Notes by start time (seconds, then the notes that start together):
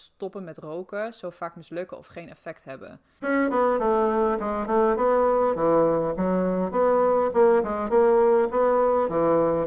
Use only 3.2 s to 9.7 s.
3.22 C#4
3.50 B3
3.79 A3
4.39 G#3
4.67 A3
4.96 B3
5.55 E3
6.16 F#3
6.71 B3
7.33 A#3
7.63 G#3
7.89 A#3
8.50 B3
9.09 E3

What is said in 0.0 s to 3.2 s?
stoppen met roken zo vaak mislukken of geen effect hebben.